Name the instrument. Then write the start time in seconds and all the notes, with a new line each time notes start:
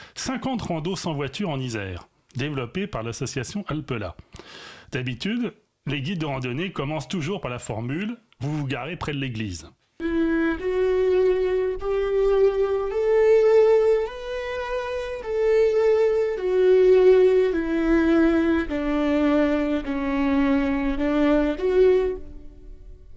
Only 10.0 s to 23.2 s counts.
viola
10.00 E4
10.59 F#4
11.80 G4
12.91 A4
14.06 B4
15.23 A4
16.37 F#4
17.53 E4
18.68 D4
19.84 C#4
20.98 D4
21.58 F#4